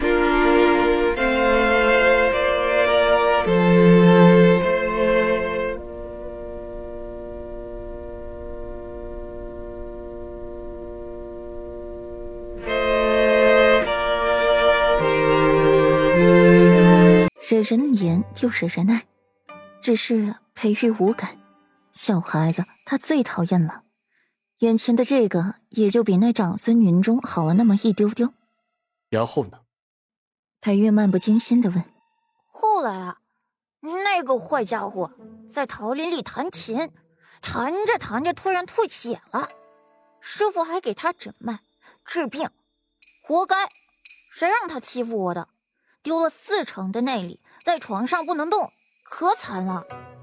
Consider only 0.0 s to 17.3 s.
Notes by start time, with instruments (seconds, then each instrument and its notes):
0.00 cello A#3, viola D4, violin F4 A#4
1.15 cello A3, viola C4, violin C5 F5
1.73 viola F4
2.32 cello A#3, violin D5
2.86 violin A#4
3.45 cello F3, violin A4 C5
4.61 cello A3, violin C5
5.76 cello A#3, violin A#4 D5
12.66 cello A3, violin C5 D#5
13.83 cello A#3, violin A#4 D5
14.98 cello D#3, viola G4, violin C5
16.13 cello F3, viola F4
16.19 violin A4
16.71 viola D#4